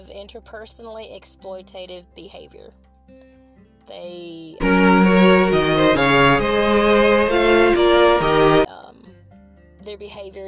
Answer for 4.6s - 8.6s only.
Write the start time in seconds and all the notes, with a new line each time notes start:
4.60 F#3 C#4 A#4
5.04 F#4 C#5
5.51 D#3 D#5
5.76 C5
5.94 C#3 G#4 C#5 F5
6.39 G#3 C5 D#5
7.26 A3 F4 F5
7.75 A#3 A#4 D5
8.20 D#3 G4 D#5